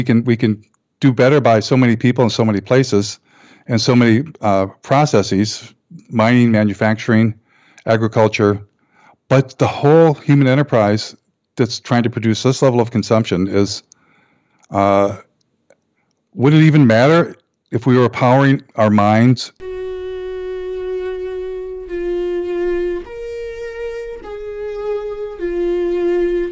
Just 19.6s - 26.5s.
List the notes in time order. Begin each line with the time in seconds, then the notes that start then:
19.60 F#4
21.88 F4
23.05 A#4
24.23 G#4
25.38 F4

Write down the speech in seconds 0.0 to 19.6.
can we can do better by so many people in so many places, and so many uh, processes, mining, manufacturing, agriculture, but the whole human enterprise that's trying to produce this level of consumption is. Uh, would it even matter if we were powering our mines